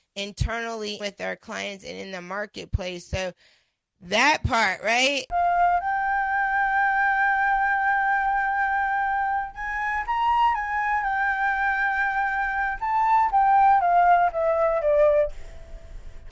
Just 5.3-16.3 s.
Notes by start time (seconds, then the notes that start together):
5.30 F5
5.80 G5
9.54 G#5
10.06 A#5
10.55 G#5
11.03 G5
12.80 A5
13.31 G5
13.80 F5
14.32 E5
14.81 D5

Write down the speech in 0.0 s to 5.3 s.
internally with our clients and in the marketplace. So that part, right?